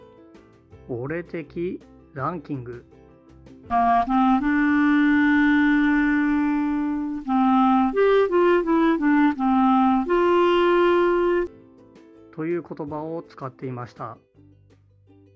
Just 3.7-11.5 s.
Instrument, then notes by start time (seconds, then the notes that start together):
clarinet
3.70 A#3
4.06 C4
4.40 D4
7.25 C4
7.93 G4
8.28 F4
8.63 E4
8.97 D4
9.36 C4
10.06 F4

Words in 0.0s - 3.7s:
俺的ランキング